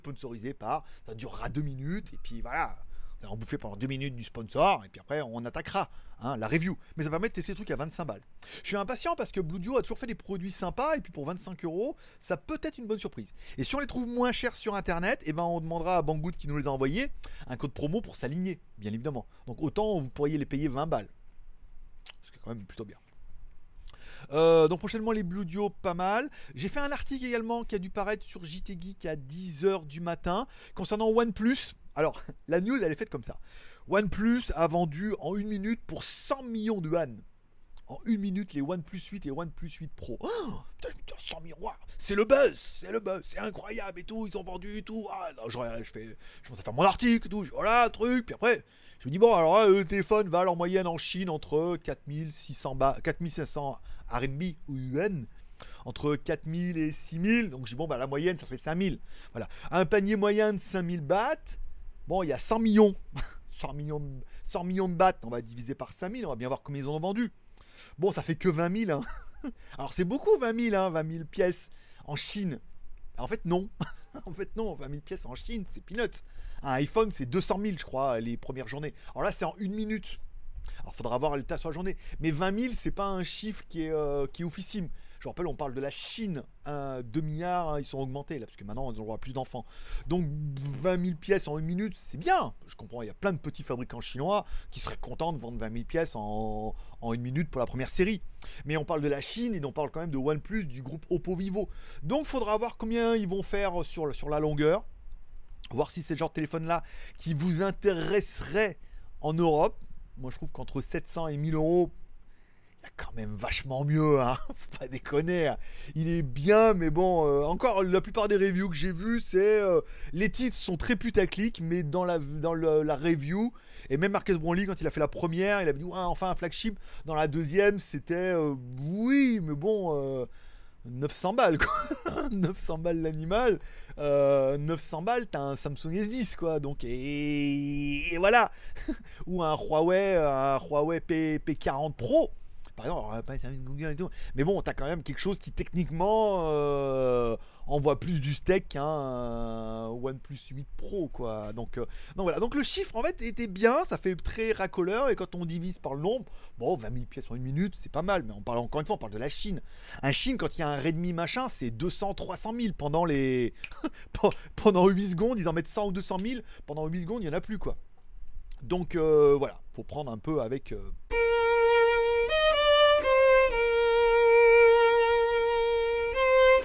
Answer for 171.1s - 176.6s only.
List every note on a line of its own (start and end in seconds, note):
171.11 172.28 A#4
172.28 172.52 D#5
172.52 173.00 D5
173.03 173.50 C5
173.50 176.13 A#4
176.13 176.61 C5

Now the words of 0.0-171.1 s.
sponsorisée par, ça durera deux minutes, et puis voilà, on bouffer pendant deux minutes du sponsor, et puis après on attaquera hein, la review. Mais ça permet de tester ces trucs à 25 balles. Je suis impatient parce que Blue a toujours fait des produits sympas, et puis pour 25 euros, ça peut être une bonne surprise. Et si on les trouve moins chers sur internet, et eh ben on demandera à Banggood qui nous les a envoyés un code promo pour s'aligner, bien évidemment. Donc autant vous pourriez les payer 20 balles. Ce qui est quand même plutôt bien. Euh, donc prochainement les Blue pas mal. J'ai fait un article également qui a dû paraître sur JT Geek à 10h du matin concernant OnePlus. Alors, la news, elle est faite comme ça. OnePlus a vendu en une minute pour 100 millions de yuan. En une minute, les OnePlus 8 et OnePlus 8 Pro. Oh, putain, je me dis, 100 millions, c'est le buzz, c'est le buzz, c'est incroyable et tout, ils ont vendu et tout. Ah, je, fais, je commence à faire mon article et tout, je, voilà, truc. Puis après, je me dis, bon, alors le téléphone va en moyenne en Chine entre 4600 4500 RMB ou yuan entre 4000 et 6000. Donc je dis, bon, bah, la moyenne, ça fait 5000. Voilà. Un panier moyen de 5000 bahts. Bon, il y a 100 millions. 100 millions, de, 100 millions de bahts, on va diviser par 5000, on va bien voir combien ils en ont vendu. Bon, ça fait que 20 000. Hein. Alors c'est beaucoup 20 000, hein, 20 000 pièces en Chine. En fait, non. en fait, non, 20 000 pièces en Chine, c'est peanuts. Un iPhone, c'est 200 000, je crois, les premières journées. Alors là, c'est en une minute. Alors, faudra voir l'état sur la journée. Mais 20 000, c'est pas un chiffre qui est, euh, qui est oufissime. Rappelle, on parle de la Chine, 2 milliards, hein, ils sont augmentés là, parce que maintenant ils ont droit plus d'enfants. Donc 20 000 pièces en une minute, c'est bien. Je comprends, il y a plein de petits fabricants chinois qui seraient contents de vendre 20 000 pièces en, une minute pour la première série. Mais on parle de la Chine et on parle quand même de OnePlus, du groupe Oppo Vivo. Donc faudra voir combien ils vont faire sur, sur la longueur. Voir si c'est le genre de téléphone là qui vous intéresserait en Europe. Moi je trouve qu'entre 700 et 1000 euros quand même vachement mieux, hein. Faut pas déconner. Hein. Il est bien, mais bon, euh, encore la plupart des reviews que j'ai vues, c'est euh, les titres sont très putaclic, mais dans la dans la review et même Marcus Brownlee quand il a fait la première, il avait dit enfin un flagship. Dans la deuxième, c'était euh, oui, mais bon. 900 balles quoi 900 balles l'animal 900 balles t'as un Samsung S10 quoi donc et, voilà ou un Huawei un Huawei P, P40 Pro par exemple, pas Google et tout. Mais bon, t'as quand même quelque chose qui techniquement euh, envoie plus du steak qu'un OnePlus 8 Pro, quoi. Donc, euh, donc voilà. Donc le chiffre en fait était bien, ça fait très racoleur. Et quand on divise par le nombre, bon, 20 000 pièces en une minute, c'est pas mal. Mais on parle encore une fois, on parle de la Chine. Un Chine, quand il y a un Redmi machin, c'est 200, 300 000 pendant les pendant 8 secondes. Ils en mettent 100 ou 200 000. Pendant 8 secondes, il y en a plus, quoi. Donc euh, voilà, faut prendre un peu avec